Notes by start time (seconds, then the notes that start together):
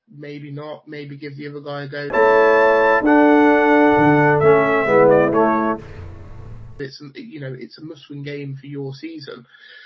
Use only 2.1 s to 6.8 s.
2.10 A3 E4 C#5 A5
3.01 D4 A4 F#5
3.97 D3
4.39 A3 C#4 E5
4.85 G#3 B3 E4
5.09 D5
5.31 A3 C#5